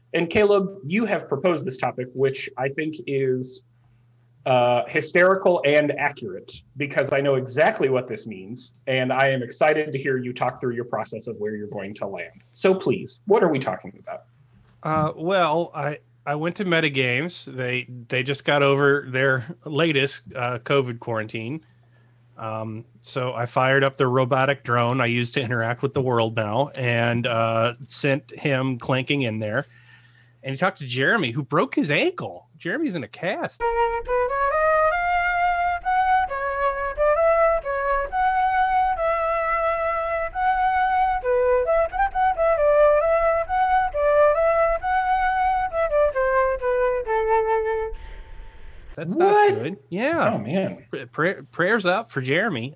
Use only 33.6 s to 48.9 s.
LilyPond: \new Staff \with { instrumentName = "flute" } { \time 4/4 \tempo 4 = 134 ais'4 b'8 cis''8 dis''4 f''4~ | f''4 fis''4 cis''4. d''8 | e''4 cis''4 fis''2 | e''2. fis''4~ |
fis''4 b'4 e''8 fis''16 g''16 fis''8 e''8 | d''4 e''4 fis''4 d''4 | e''4 fis''2 e''8 d''8 | c''4 b'4 a'2 | }